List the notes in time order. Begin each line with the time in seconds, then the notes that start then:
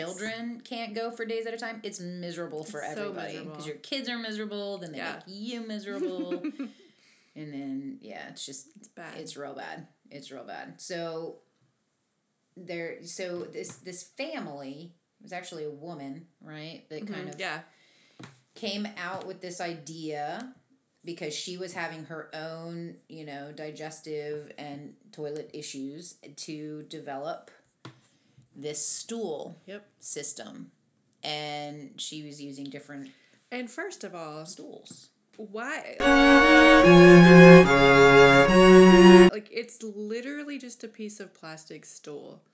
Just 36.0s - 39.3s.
36.00 A#3 C#4 C#5 F#5
36.42 D#4
36.82 F3 F4 G#5
37.23 F#4 C5
37.63 C#3 G#4 C#5 F5
38.47 F#3 F#4 A#5
38.90 F4